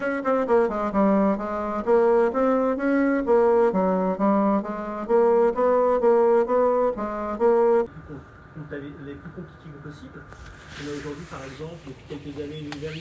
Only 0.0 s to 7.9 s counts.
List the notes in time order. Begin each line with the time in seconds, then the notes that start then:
0.00 C#4
0.23 C4
0.47 A#3
0.69 G#3
0.92 G3
1.37 G#3
1.85 A#3
2.33 C4
2.77 C#4
3.26 A#3
3.72 F#3
4.17 G3
4.62 G#3
5.07 A#3
5.54 B3
6.00 A#3
6.46 B3
6.96 G#3
7.38 A#3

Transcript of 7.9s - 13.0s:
plus, les plus compliquées possibles. On a aujourd'hui, par exemple, depuis quelques années, une nouvelle